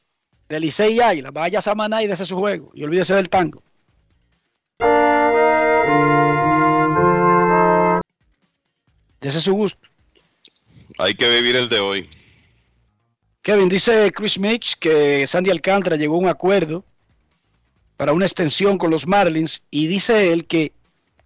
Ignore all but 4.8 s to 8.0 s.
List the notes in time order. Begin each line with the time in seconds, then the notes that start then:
4.80 A#3 D4 A#4 F5
5.33 D#4
5.85 D3 F4
6.41 D#3
6.93 F3 A4 C5
7.49 D#4